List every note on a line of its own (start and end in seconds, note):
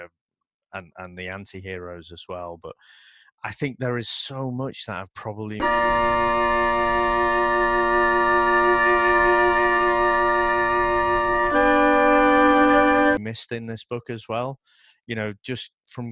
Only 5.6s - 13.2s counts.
5.60 11.50 A#3
5.60 11.50 F4
5.60 13.17 D5
5.60 11.52 A#5
11.50 13.17 B3
11.50 13.17 D4
11.50 13.17 G5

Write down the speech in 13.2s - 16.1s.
missed in this book as well. You know, just from